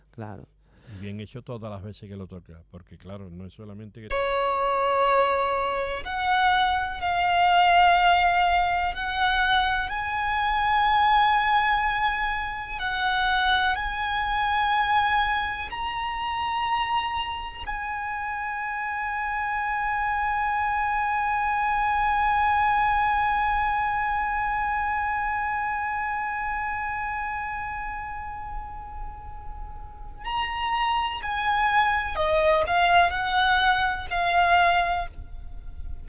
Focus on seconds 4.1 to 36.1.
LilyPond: \new Staff \with { instrumentName = "violin" } { \time 4/4 \tempo 4 = 62 cis''2 fis''4 f''4~ | f''4 fis''4 gis''2~ | gis''4 fis''4 gis''2 | ais''2 gis''2~ |
gis''1~ | gis''1~ | gis''2. ais''4 | gis''4 dis''8 f''8 fis''4 f''4 | }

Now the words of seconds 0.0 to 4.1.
Claro. Y bien hecho todas las veces que lo toca, porque claro, no es solamente que